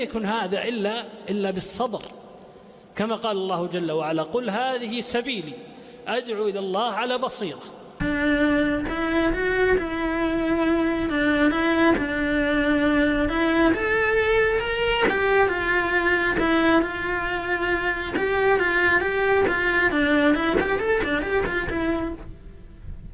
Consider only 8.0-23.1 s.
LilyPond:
\new Staff \with { instrumentName = "cello" } { \time 4/4 \tempo 4 = 136 d'2 e'4 fis'4 | e'2. d'4 | e'4 d'2. | e'4 a'2 ais'4 |
g'4 f'2 e'4 | f'2. g'4 | f'4 g'4 f'4 d'4 | e'8 g'8 a'8 d'8 g'8 f'8 e'4 | }